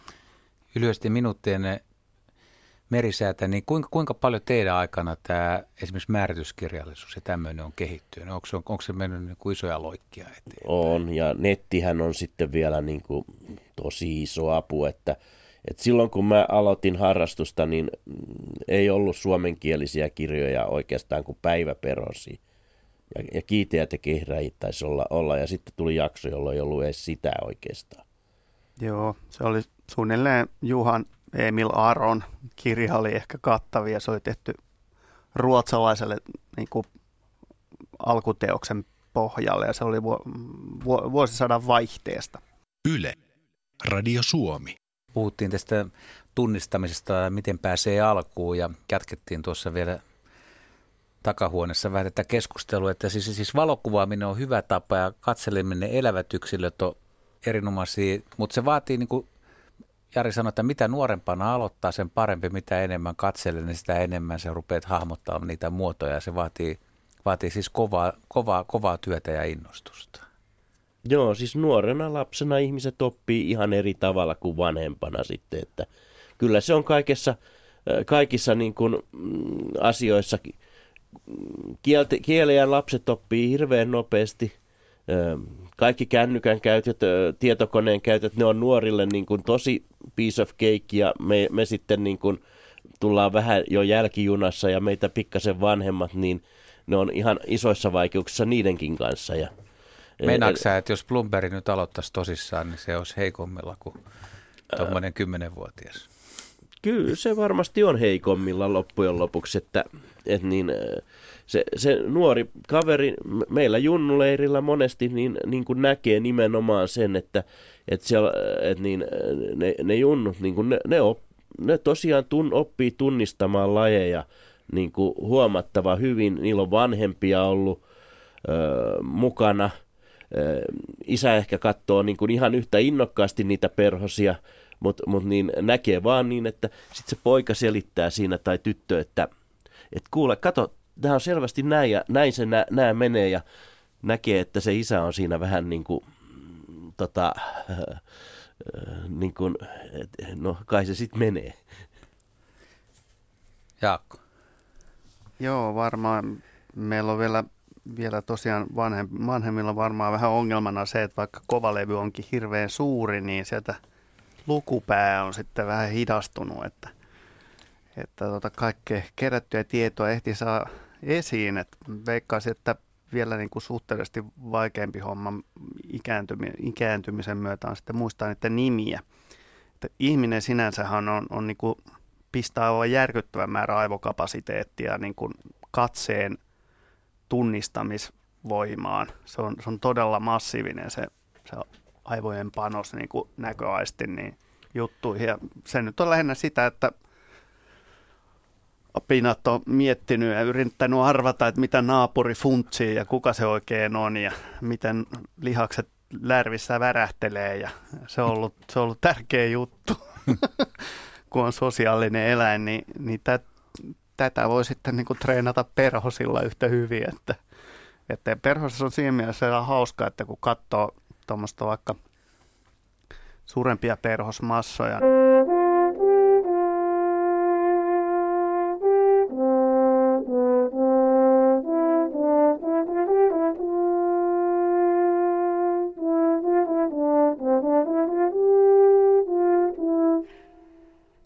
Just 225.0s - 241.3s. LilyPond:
\new Staff \with { instrumentName = "horn" } { \time 4/4 \tempo 4 = 126 c'4 f'4 g'4 f'4~ | f'1 | g'4 c'2 b4 | c'2 e'4 d'4 |
e'8 f'8 g'8 e'8 f'2~ | f'2. e'4 | f'8 e'8 d'4 c'8 d'8 e'8 f'8 | g'2 f'4 e'4 | }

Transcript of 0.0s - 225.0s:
Lyhyesti minuuttien merisäätä, niin kuinka, kuinka paljon teidän aikana tämä esimerkiksi määrityskirjallisuus ja tämmöinen on kehittynyt? Onko, on, onko se mennyt niin kuin isoja loikkia eteenpäin? On, ja nettihän on sitten vielä niin kuin tosi iso apu, että, että silloin kun mä aloitin harrastusta, niin ei ollut suomenkielisiä kirjoja oikeastaan kuin päiväperosi. Ja, ja kiiteät ja kehräjit taisi olla, olla, ja sitten tuli jakso, jolloin ei ollut edes sitä oikeastaan. Joo, se oli suunnilleen Juhan Emil Aron kirja oli ehkä kattavia. Se oli tehty ruotsalaiselle niin kuin alkuteoksen pohjalle ja se oli vu- vu- vuosisadan vaihteesta. Yle, Radio Suomi. Puhuttiin tästä tunnistamisesta ja miten pääsee alkuun ja jatkettiin tuossa vielä takahuoneessa vähän tätä keskustelua, että siis, siis valokuvaaminen on hyvä tapa ja katseleminen elävät yksilöt on erinomaisia, mutta se vaatii niin kuin Jari sanoi, että mitä nuorempana aloittaa, sen parempi, mitä enemmän katselee, niin sitä enemmän se rupeat hahmottaa niitä muotoja. Se vaatii, vaatii siis kovaa, kovaa, kovaa työtä ja innostusta. Joo, siis nuorena lapsena ihmiset oppii ihan eri tavalla kuin vanhempana sitten, että kyllä se on kaikessa, kaikissa niin kuin, mm, asioissa, kielte, kieleä lapset oppii hirveän nopeasti– kaikki kännykän käytöt, tietokoneen käytöt, ne on nuorille niin kuin tosi piece of cake ja me, me sitten niin kuin tullaan vähän jo jälkijunassa ja meitä pikkasen vanhemmat, niin ne on ihan isoissa vaikeuksissa niidenkin kanssa. Ja, Meinaatko sä, että jos Bloomberg nyt aloittaisi tosissaan, niin se olisi heikommilla kuin tuommoinen kymmenenvuotias? Kyllä se varmasti on heikommilla loppujen lopuksi, että, että niin, se, se nuori kaveri meillä junnuleirillä monesti niin, niin kuin näkee nimenomaan sen, että, että, siellä, että niin, ne, ne junnut, niin kuin ne, ne, op, ne tosiaan tun, oppii tunnistamaan lajeja niin kuin huomattava hyvin. Niillä on vanhempia ollut ö, mukana. Ö, isä ehkä katsoo niin kuin ihan yhtä innokkaasti niitä perhosia, mutta mut niin näkee vaan niin, että sitten se poika selittää siinä tai tyttö, että et kuule, kato, tämä on selvästi näin ja näin se nä, nää menee ja näkee, että se isä on siinä vähän niin kuin, tota, niin kuin, no kai se sitten menee. Jaakko. Joo, varmaan meillä on vielä, vielä tosiaan vanhem, vanhemmilla varmaan vähän ongelmana se, että vaikka kovalevy onkin hirveän suuri, niin sieltä lukupää on sitten vähän hidastunut, että, että tota kaikkea kerättyä tietoa ehti saa esiin. Et veikkaisin, että vielä niin kuin suhteellisesti vaikeampi homma ikääntymisen myötä on sitten muistaa niiden nimiä. Että ihminen sinänsähän on, on niin kuin pistää aivan järkyttävän määrä aivokapasiteettia niin kuin katseen tunnistamisvoimaan. Se on, se on todella massiivinen se, se aivojen panos niin kuin näköaistin niin juttuihin. Ja se nyt on lähinnä sitä, että Pinat on miettinyt ja yrittänyt arvata, että mitä naapuri funtsii ja kuka se oikein on ja miten lihakset lärvissä värähtelee ja se on ollut, se on ollut tärkeä juttu, kun on sosiaalinen eläin, niin, niin tät, tätä voi sitten niin kuin treenata perhosilla yhtä hyvin, että, että perhosissa on siinä mielessä hauska, että kun katsoo tuommoista vaikka suurempia perhosmassoja